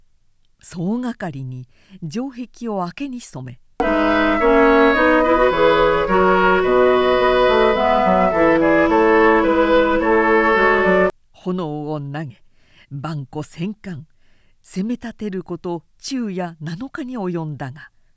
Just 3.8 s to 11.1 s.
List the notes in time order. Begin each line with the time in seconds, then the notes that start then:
3.80 G#3 D#4 B4 E5
4.39 A#3 C#4 C#5
4.93 B3 D#4 D#5
5.23 E4 B4
5.37 F#4
5.50 E3 G#4 C#5
6.07 F#3 F#4 A#4
6.62 B2 B4 D#5
7.19 B3
7.48 A3
7.74 G#3 B3 E5
8.05 F#3
8.31 E3 E4 A4
8.60 G#4 D5
8.88 A3 A4 C#5
9.42 G#3 B4
9.99 A3 A4 C#5
10.53 G#3 F#4
10.82 F#3 D5